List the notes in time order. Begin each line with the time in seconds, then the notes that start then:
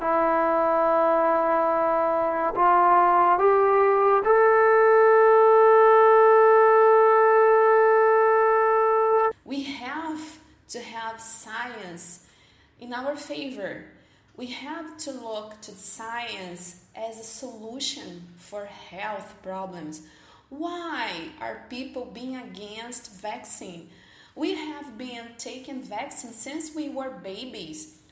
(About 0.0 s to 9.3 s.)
0.00 E4
2.55 F4
3.38 G4
4.24 A4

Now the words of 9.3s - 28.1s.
We have to have science in our favor. We have to look to science as a solution for health problems. Why are people being against vaccine? We have been taking vaccine since we were babies.